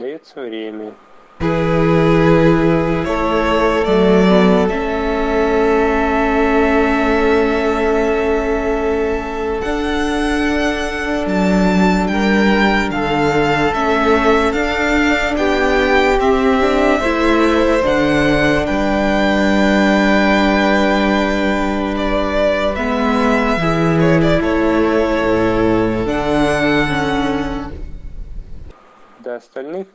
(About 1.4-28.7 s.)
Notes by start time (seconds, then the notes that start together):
1.40 E3 E4 G#4 B4
3.04 A3 A4 C#5
3.84 F#3 A3 D5
4.28 B3
4.68 A3 C#4 E5
9.61 D4 F#5
11.26 F#3 A5
12.07 G3 A#4 G5
12.90 D3 A4 F5
13.73 A3 C#4 E5
14.52 D4 F5
15.37 B3 G4 G5
16.18 C4 E5
16.60 D4
16.99 A3 E4 C5
17.81 D3 D4 F#5
18.66 G3 B4 G5
21.96 D5
22.75 G#3 B3 E5
23.57 E3 E4 G#4
24.00 C#5
24.22 D5
24.39 A3 A4 C#5
25.24 A2
26.05 D3 D4 F#5
26.88 C#4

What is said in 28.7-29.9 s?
До остальных,